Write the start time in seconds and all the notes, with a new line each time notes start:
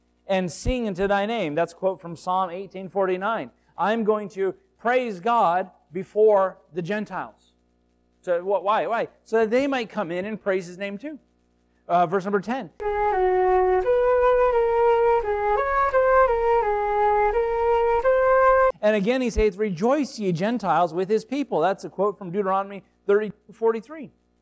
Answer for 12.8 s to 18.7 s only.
12.80 G#4
13.12 F#4
13.84 B4
14.52 A#4
15.23 G#4
15.56 C#5
15.92 C5
16.27 A#4
16.62 G#4
17.32 A#4
18.03 C5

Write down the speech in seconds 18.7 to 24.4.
And again he says, Rejoice ye Gentiles with his people. That's a quote from Deuteronomy 30, 43.